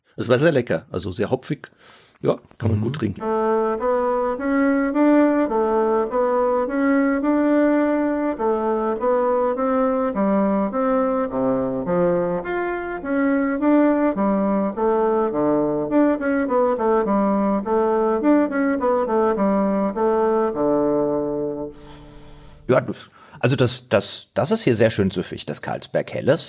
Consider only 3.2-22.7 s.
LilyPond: \new Staff \with { instrumentName = "bassoon" } { \time 4/4 \tempo 4 = 104 a4 b4 cis'4 d'4 | a4 b4 cis'4 d'4~ | d'4 a4 b4 c'4 | g4 c'4 c4 f4 |
f'4 cis'4 d'4 g4 | a4 d4 d'8 cis'8 b8 a8 | g4 a4 d'8 cis'8 b8 a8 | g4 a4 d2 | }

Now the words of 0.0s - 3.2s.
Es war sehr lecker, also sehr hopfig. Ja, kann man gut trinken.